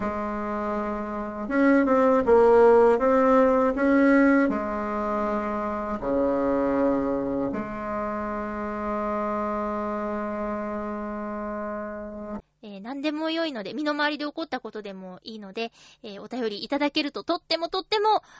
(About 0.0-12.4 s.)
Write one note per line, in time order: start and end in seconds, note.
0.00 1.48 G#3
1.48 1.85 C#4
1.85 2.23 C4
2.26 2.98 A#3
2.98 3.73 C4
3.75 4.49 C#4
4.49 5.99 G#3
6.00 7.50 C#3
7.52 12.40 G#3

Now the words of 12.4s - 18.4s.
えー、何でも良いので、身の回りで起こったことでもいいので、えー、お便りいただけるととってもとっても